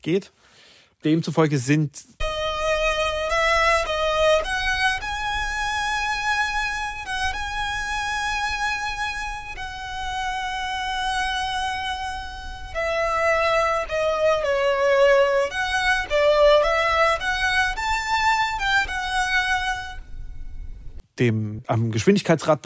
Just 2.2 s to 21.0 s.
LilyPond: \new Staff \with { instrumentName = "violin" } { \time 4/4 \tempo 4 = 108 dis''2 e''4 dis''4 | fis''4 gis''2.~ | gis''8. fis''8 gis''2~ gis''8.~ | gis''4~ gis''16 fis''2~ fis''8.~ |
fis''2. e''4~ | e''4 dis''4 cis''2 | fis''4 d''4 e''4 fis''4 | a''4. g''8 fis''2 | }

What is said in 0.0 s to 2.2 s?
geht. Demzufolge sind